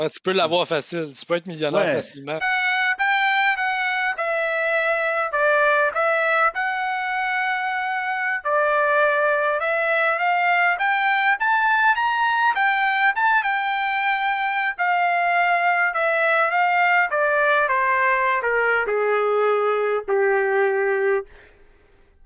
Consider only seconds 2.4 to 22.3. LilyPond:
\new Staff \with { instrumentName = "trumpet" } { \time 4/4 \tempo 4 = 102 fis''4 g''4 fis''4 e''4~ | e''4 d''4 e''4 fis''4~ | fis''2~ fis''16 d''4.~ d''16~ | d''16 e''4 f''4 g''4 a''8.~ |
a''16 ais''4 g''4 a''8 g''4~ g''16~ | g''4 f''2 e''4 | f''4 d''4 c''4~ c''16 ais'8. | gis'2 g'2 | }